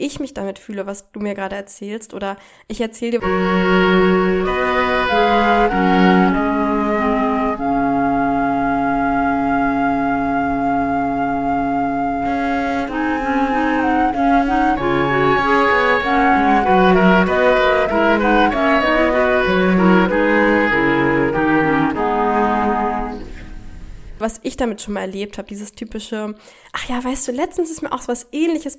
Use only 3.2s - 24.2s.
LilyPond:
<<
  \new Staff \with { instrumentName = "flute" } { \time 4/4 \tempo 4 = 96 cis''2 dis''4 f''4 | fis''4 dis''2 f''4~ | f''1~ | f''2.~ f''8 gis''8~ |
gis''4 fis''8 f''8 fis''8 gis''4.~ | gis''8 fis''4. e''8 dis''4 e''8 | fis''8 e''8 dis''4 cis''4 b'4 | ais'2 gis'2 | }
  \new Staff \with { instrumentName = "oboe" } { \time 4/4 ais'2 b'2 | ais'4 gis'2.~ | gis'1~ | gis'1~ |
gis'2~ gis'8 cis''4.~ | cis''4. b'8 ais'8 b'4 ais'8 | b'8 cis''4 b'4 ais'8 gis'4~ | gis'4 g'4 dis'2 | }
  \new Staff \with { instrumentName = "clarinet" } { \time 4/4 fis'2. gis'4 | cis'2 c'4 cis'4~ | cis'1~ | cis'2.~ cis'8 dis'8 |
cis'8 dis'4 cis'8 dis'8 f'8 fis'8 gis'8~ | gis'8 cis'4 fis'2 e'8 | dis'8 cis'8 dis'16 e'16 fis'4 e'8 dis'4 | e'4 dis'8 cis'8 b2 | }
  \new Staff \with { instrumentName = "cello" } { \time 4/4 fis2 b4 gis4 | fis4 gis2 cis4~ | cis1~ | cis2~ cis8 cis'4 c'8~ |
c'4. cis'4 cis4 cis'8 | b8 ais8 gis8 fis4 b8 ais8 gis8~ | gis8 ais8 b4 fis4 gis4 | cis4 dis4 gis2 | }
>>